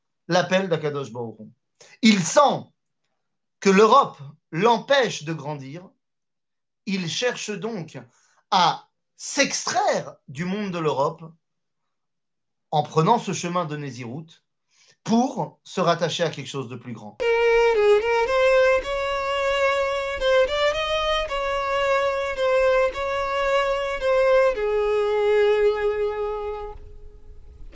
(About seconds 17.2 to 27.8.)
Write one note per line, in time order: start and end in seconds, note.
17.20 17.75 A#4
17.75 18.00 G#4
18.00 18.26 A#4
18.26 18.81 C5
18.83 20.20 C#5
20.20 20.47 C5
20.47 20.73 D5
20.73 21.27 D#5
21.28 22.36 C#5
22.36 22.90 C5
22.94 24.00 C#5
24.00 24.54 C5
24.54 26.73 G#4